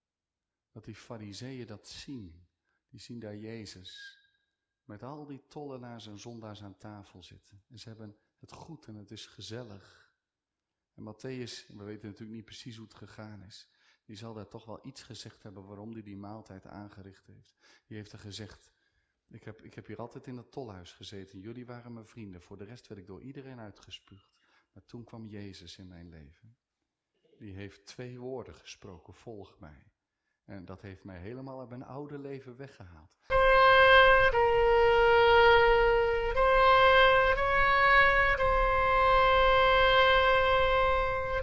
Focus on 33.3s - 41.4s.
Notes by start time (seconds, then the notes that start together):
33.30 C5
34.32 A#4
36.35 C5
37.35 C#5
38.38 C5